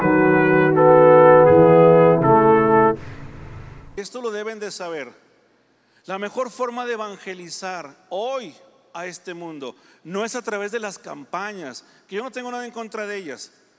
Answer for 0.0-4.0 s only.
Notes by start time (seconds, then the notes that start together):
0.00 D#3 F#3 F#4 B4
0.73 B3 A4
1.45 E3 E4 G#4
2.20 C#3 A3 A4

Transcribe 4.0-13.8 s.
esto lo deben de saber, la mejor forma de evangelizar hoy a este mundo no es a través de las campañas, que yo no tengo nada en contra de ellas,